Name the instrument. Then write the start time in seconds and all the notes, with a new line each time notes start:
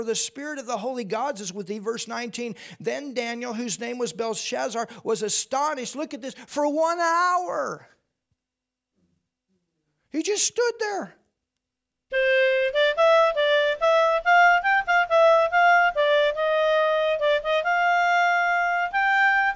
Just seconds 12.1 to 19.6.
clarinet
12.12 C5
12.74 D5
12.96 E5
13.35 D5
13.80 E5
14.24 F5
14.62 G5
14.86 F5
15.09 E5
15.50 F5
15.95 D5
16.34 D#5
17.19 D5
17.43 D#5
17.63 F5
18.91 G5